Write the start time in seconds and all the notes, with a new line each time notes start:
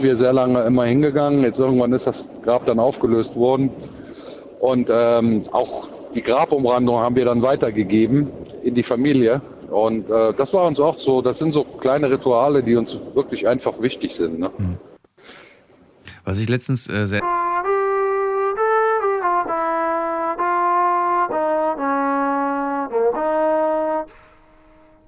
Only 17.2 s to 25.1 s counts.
17.20 F4
17.64 G4
18.56 A4
19.00 G4
19.22 F4
19.47 E4
20.38 F4
21.31 D#4
21.77 C#4
22.89 A#3
23.15 D#4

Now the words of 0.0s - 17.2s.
wir sehr lange immer hingegangen. Jetzt irgendwann ist das Grab dann aufgelöst worden. Und ähm, auch die Grabumrandung haben wir dann weitergegeben in die Familie. Und äh, das war uns auch so, das sind so kleine Rituale, die uns wirklich einfach wichtig sind. Ne? Was ich letztens äh, sehr